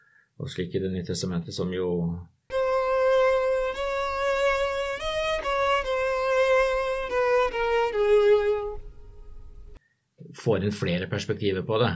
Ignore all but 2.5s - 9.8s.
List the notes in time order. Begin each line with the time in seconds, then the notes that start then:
2.50 C5
3.74 C#5
4.99 D#5
5.43 C#5
5.84 C5
7.09 B4
7.51 A#4
7.92 G#4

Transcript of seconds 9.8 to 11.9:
får inn flere perspektiver på det.